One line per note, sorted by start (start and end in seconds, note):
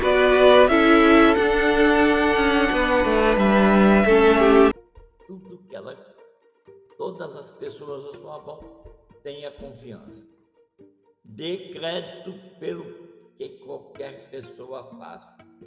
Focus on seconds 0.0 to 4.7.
0.00 0.68 B3
0.00 0.67 F#4
0.00 0.69 B4
0.00 0.68 D5
0.68 1.35 C#4
0.68 1.36 E4
0.68 2.72 A4
0.68 1.35 E5
1.35 4.05 D4
1.35 2.35 D4
1.35 3.37 F#5
2.35 2.69 C#4
2.72 3.04 B3
2.72 4.05 B4
3.04 3.36 A3
3.36 4.04 G3
3.36 4.71 E5
4.05 4.71 A3
4.05 4.71 C#4
4.05 4.39 A4
4.39 4.71 G4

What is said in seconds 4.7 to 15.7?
Tudo que ela, todas as pessoas à sua volta, tenha confiança. Dê crédito pelo que qualquer pessoa faça.